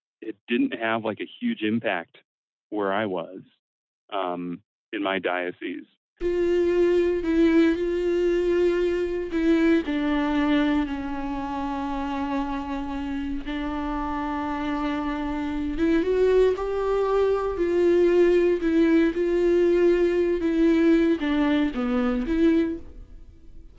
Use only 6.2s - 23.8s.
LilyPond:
\new Staff \with { instrumentName = "viola" } { \time 4/4 \tempo 4 = 116 f'2 e'4 f'4~ | f'2 e'4 d'4~ | d'4 cis'2.~ | cis'2 d'2~ |
d'2~ d'8 e'8 fis'4 | g'2 f'2 | e'4 f'2~ f'8 e'8~ | e'4 d'4 b4 e'4 | }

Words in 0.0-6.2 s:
it didn't have like a huge impact where I was um, in my diocese,